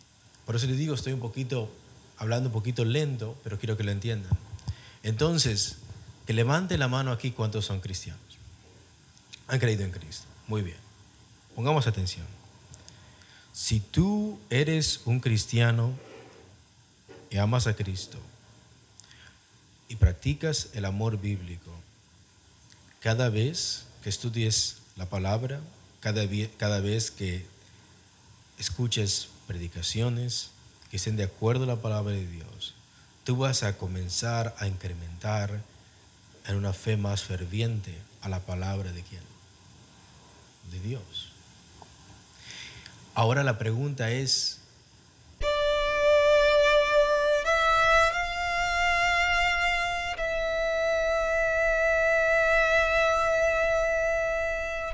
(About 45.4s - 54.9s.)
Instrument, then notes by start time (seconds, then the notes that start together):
violin
45.42 D5
47.45 E5
48.12 F5
50.17 E5